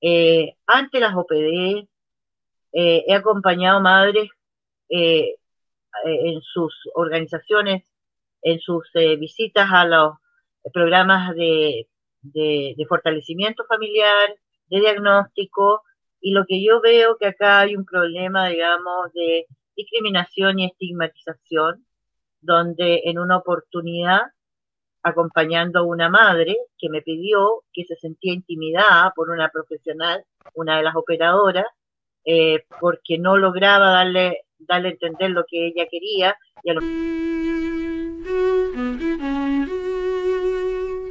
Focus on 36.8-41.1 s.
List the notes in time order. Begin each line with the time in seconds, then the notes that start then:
36.80 E4
38.25 F#4
38.74 B3
39.00 E4
39.19 C#4
39.66 F#4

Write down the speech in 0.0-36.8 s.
ante las OPD he acompañado madres en sus organizaciones en sus eh, visitas a los programas de fortalecimiento familiar de diagnóstico y lo que yo veo que acá hay un problema, digamos, de discriminación y estigmatización, donde en una oportunidad, acompañando a una madre que me pidió que se sentía intimidada por una profesional, una de las operadoras, eh, porque no lograba darle, darle a entender lo que ella quería y a lo